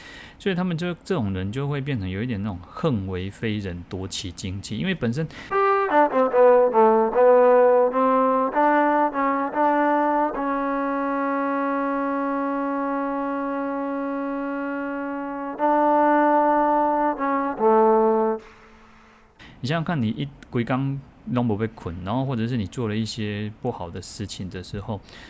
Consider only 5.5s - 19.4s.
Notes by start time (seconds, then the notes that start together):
5.51 G4
5.90 D4
6.10 C4
6.31 B3
6.71 A3
7.14 B3
7.91 C4
8.52 D4
9.11 C#4
9.53 D4
10.35 C#4
15.58 D4
17.16 C#4
17.58 A3